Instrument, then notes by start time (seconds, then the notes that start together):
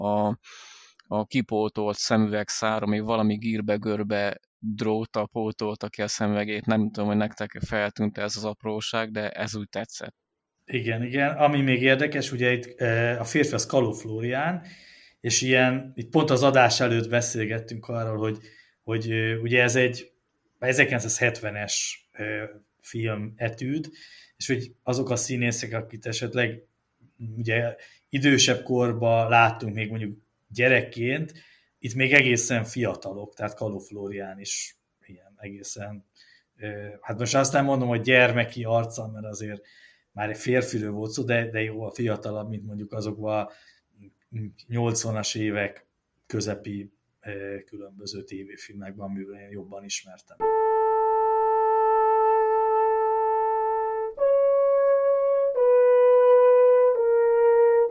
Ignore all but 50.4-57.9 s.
horn
50.40 A4
54.17 C#5
55.55 B4
56.95 A#4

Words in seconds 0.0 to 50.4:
a, a kipótolt szemüveg szár, ami valami gírbe-görbe dróta pótolta ki a szemüvegét, nem tudom, hogy nektek feltűnt ez az apróság, de ez úgy tetszett. Igen, igen. Ami még érdekes, ugye itt a férfi az Kaló és ilyen, itt pont az adás előtt beszélgettünk arról, hogy, hogy ugye ez egy 1970-es film etűd, és hogy azok a színészek, akit esetleg ugye idősebb korban láttunk még mondjuk gyerekként, itt még egészen fiatalok, tehát Kaló Flórián is ilyen egészen, hát most azt nem mondom, hogy gyermeki arca, mert azért már egy férfiről volt szó, de, de a fiatalabb, mint mondjuk azokban a 80-as évek közepi különböző tévéfilmekben, amiben én jobban ismertem